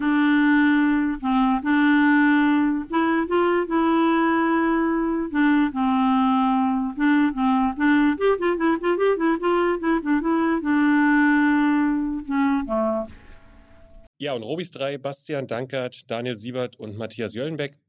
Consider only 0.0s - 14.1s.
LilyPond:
\new Staff \with { instrumentName = "clarinet" } { \time 4/4 \tempo 4 = 147 d'2. c'4 | d'2. e'4 | f'4 e'2.~ | e'4 d'4 c'2~ |
c'4 d'4 c'4 d'4 | g'8 f'8 e'8 f'8 g'8 e'8 f'4 | e'8 d'8 e'4 d'2~ | d'2 cis'4 a4 | }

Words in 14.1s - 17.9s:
Ja, und Robis drei, Bastian Dankert, Daniel Siebert und Matthias Jöllenbeck.